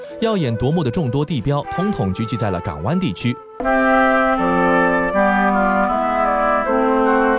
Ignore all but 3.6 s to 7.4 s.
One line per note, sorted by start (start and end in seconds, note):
3.60 5.12 C4
3.60 4.38 C4
3.60 4.36 G4
3.60 4.38 E5
4.36 5.13 F3
4.36 5.12 A4
4.36 5.90 D5
5.13 5.88 G3
5.13 6.66 B3
5.13 5.51 G4
5.53 5.87 F4
5.87 6.64 G#3
5.87 7.01 E4
5.87 6.25 E5
6.25 6.63 D5
6.64 7.38 A3
6.64 7.38 C4
6.64 7.38 C5
7.04 7.38 F#4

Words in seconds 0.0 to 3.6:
耀眼夺目的众多地标，统统聚集在了港湾地区。